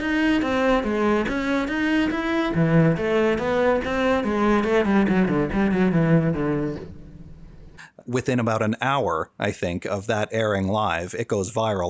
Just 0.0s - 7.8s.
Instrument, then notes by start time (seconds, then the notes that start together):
cello
0.00 D#4
0.42 C4
0.83 G#3
1.28 C#4
1.68 D#4
2.10 E4
2.54 E3
2.97 A3
3.38 B3
3.84 C4
4.23 G#3
4.64 A3
4.85 G3
5.08 F#3
5.28 D3
5.52 G3
5.71 F#3
5.92 E3
6.33 D3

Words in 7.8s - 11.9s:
within about an hour, I think, of that airing live, it goes viral